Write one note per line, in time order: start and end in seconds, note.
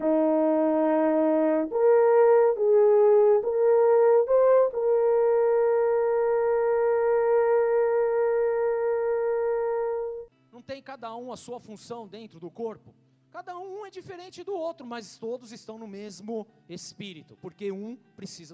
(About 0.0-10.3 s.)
0.00 1.69 D#4
1.71 2.56 A#4
2.56 3.42 G#4
3.43 4.27 A#4
4.27 4.70 C5
4.73 10.28 A#4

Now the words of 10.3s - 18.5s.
Não tem cada um a sua função dentro do corpo? Cada um é diferente do outro, mas todos estão no mesmo espírito, porque um precisa